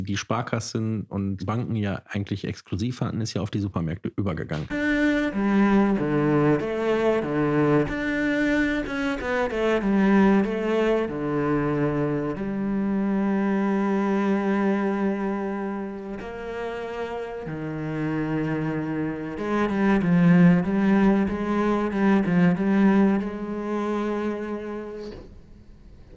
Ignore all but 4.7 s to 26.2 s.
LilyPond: \new Staff \with { instrumentName = "cello" } { \time 4/4 \tempo 4 = 94 d'4 g4 d4 a4 | d4 d'4. cis'8 b8 a8 | g4 a4 d2 | g1~ |
g2 ais2 | dis2. gis8 g8 | f4 g4 gis4 g8 f8 | g4 gis2. | }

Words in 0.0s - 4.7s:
die Sparkassen und Banken ja eigentlich exklusiv hatten, ist ja auf die Supermärkte übergegangen.